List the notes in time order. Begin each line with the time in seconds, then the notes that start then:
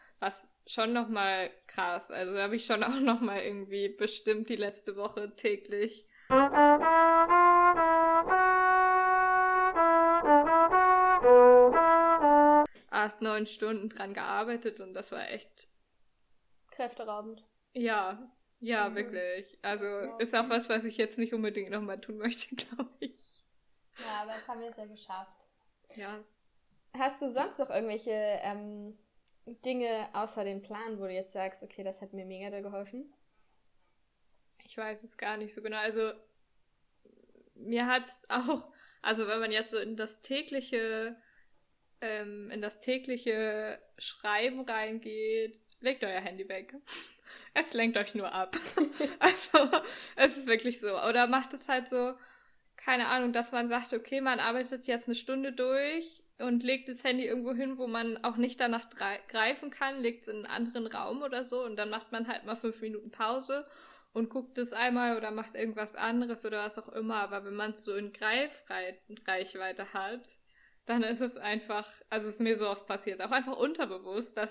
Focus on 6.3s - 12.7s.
6.30 C#4
6.55 D4
6.82 E4
7.28 F4
7.76 E4
8.29 F#4
9.75 E4
10.25 D4
10.45 E4
10.71 F#4
11.22 B3
11.73 E4
12.20 D4